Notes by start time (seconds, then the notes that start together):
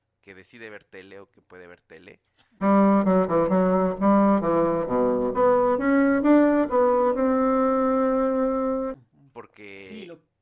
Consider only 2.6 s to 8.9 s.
2.61 G3
3.04 F#3
3.28 E3
3.49 F#3
4.00 G3
4.41 E3
4.86 B2
5.34 B3
5.78 C#4
6.22 D4
6.69 B3
7.14 C4